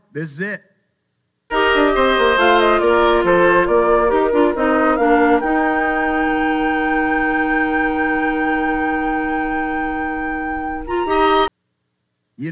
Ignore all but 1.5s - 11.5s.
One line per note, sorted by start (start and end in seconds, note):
1.50 1.73 D#4
1.50 2.37 G4
1.50 1.90 A#4
1.50 2.39 D#5
1.74 1.95 D4
1.95 2.17 C4
1.95 2.81 C5
2.17 2.36 A#3
2.36 2.79 A3
2.36 4.08 F4
2.36 2.59 F5
2.59 2.79 D#5
2.79 3.23 A#3
2.79 3.24 A#4
2.79 3.23 D5
3.23 3.67 F3
3.23 3.66 A4
3.23 3.66 C5
3.66 4.11 A#3
3.66 11.05 A#4
3.66 4.09 D5
4.08 4.32 D#4
4.08 4.30 G4
4.08 4.53 A#4
4.32 4.54 D4
4.32 4.54 F4
4.55 4.98 C4
4.55 4.98 D#4
4.55 4.96 D#5
4.96 5.42 A#3
4.96 5.41 D4
4.96 5.39 F5
5.40 6.27 D#4
5.40 10.86 D#4
5.40 10.84 G5
6.27 11.05 D#3
10.87 11.06 F4
10.87 11.48 A#5
11.05 11.48 D#4
11.05 11.48 G4
11.05 11.48 D#5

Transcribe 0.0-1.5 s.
This is it.